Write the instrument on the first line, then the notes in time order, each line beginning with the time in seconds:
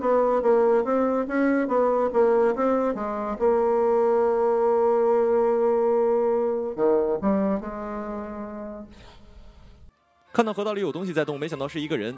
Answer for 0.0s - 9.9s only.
bassoon
0.00 B3
0.42 A#3
0.84 C4
1.27 C#4
1.67 B3
2.12 A#3
2.55 C4
2.94 G#3
3.39 A#3
6.75 D#3
7.21 G3
7.60 G#3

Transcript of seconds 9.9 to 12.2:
看到河道里有东西在动，没想到是一个人。